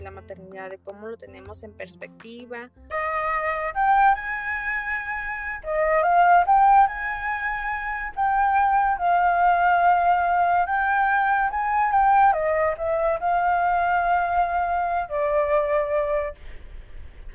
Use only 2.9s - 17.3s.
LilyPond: \new Staff \with { instrumentName = "flute" } { \time 4/4 \tempo 4 = 143 dis''2 g''4 gis''4~ | gis''2~ gis''8 dis''4 f''8~ | f''8 g''4 gis''2~ gis''8~ | gis''8 g''2 f''4.~ |
f''2~ f''8 g''4.~ | g''8 gis''4 g''4 dis''4 e''8~ | e''8 f''2.~ f''8~ | f''4 d''2. | }